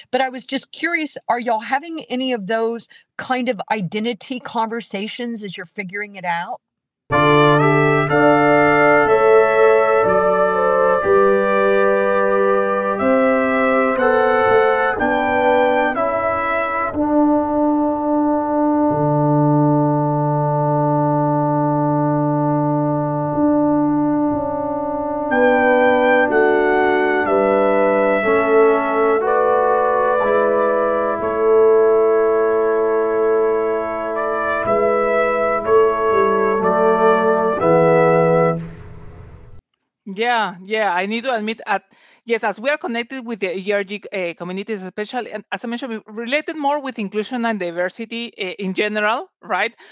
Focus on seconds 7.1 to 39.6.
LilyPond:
<<
  \new Staff \with { instrumentName = "trumpet" } { \time 4/4 \tempo 4 = 61 d''8 e''8 f''4 e''4 d''4~ | d''2 e''4 fis''4 | g''4 e''4 fis''2~ | fis''1~ |
fis''2~ fis''8 g''4 fis''8~ | fis''8 e''2 d''4.~ | d''8 cis''2. d''8 | e''4 cis''4 d''4 e''4 | }
  \new Staff \with { instrumentName = "horn" } { \time 4/4 a'4 d''4 cis''4 d''8 c''8 | b'2 c''2 | b'4 a'2.~ | a'1~ |
a'2~ a'8 b'4 fis'8~ | fis'8 b'4 a'4 b'4.~ | b'8 a'2.~ a'8 | b'4 a'2 gis'4 | }
  \new Staff \with { instrumentName = "trombone" } { \time 4/4 f'8 g'8 a'2. | g'2. a'4 | d'4 e'4 d'2~ | d'1~ |
d'1~ | d'4. cis'4 fis'4 e'8~ | e'1~ | e'2 a4 b4 | }
  \new Staff \with { instrumentName = "tuba" } { \time 4/4 d4 d'4 a4 fis4 | g2 c'4 b8 a8 | b4 cis'4 d'2 | d1~ |
d8 d'4 cis'4 b4 a8~ | a8 g4 a2 gis8~ | gis8 a2.~ a8 | gis4 a8 g8 fis4 e4 | }
>>